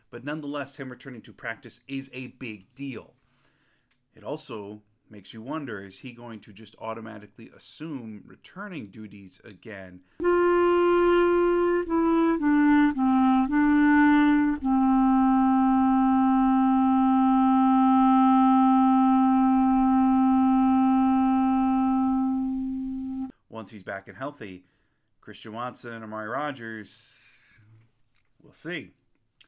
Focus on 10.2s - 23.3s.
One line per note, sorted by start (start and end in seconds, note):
10.20 11.84 F4
11.86 12.38 E4
12.38 12.92 D4
12.93 13.47 C4
13.47 14.56 D4
14.61 23.30 C4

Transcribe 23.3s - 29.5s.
once he's back and healthy? Christian Watson, Amari Rodgers, we'll see.